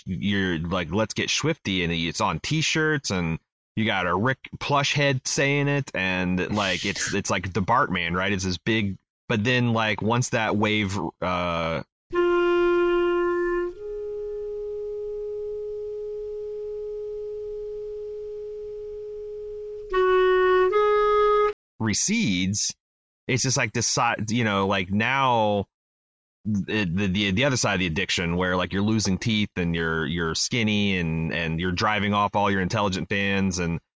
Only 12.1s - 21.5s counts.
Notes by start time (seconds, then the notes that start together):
12.13 F4
13.73 G#4
19.90 F#4
20.70 G#4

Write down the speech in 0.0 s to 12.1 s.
You're like, let's get schwifty, and it's on t-shirts and you got a Rick plush head saying it, and like it's it's like the Bartman, right? It's this big, but then like once that wave uh